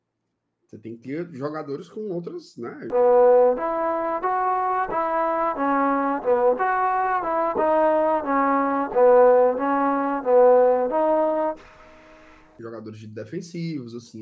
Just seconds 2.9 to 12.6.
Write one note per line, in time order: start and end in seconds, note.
2.90 3.56 B3
3.56 4.22 E4
4.22 4.89 F#4
4.90 5.55 E4
5.55 6.22 C#4
6.22 6.55 B3
6.58 7.22 F#4
7.22 7.56 E4
7.57 8.23 D#4
8.23 8.90 C#4
8.93 9.57 B3
9.57 10.23 C#4
10.23 10.89 B3
10.89 11.56 D#4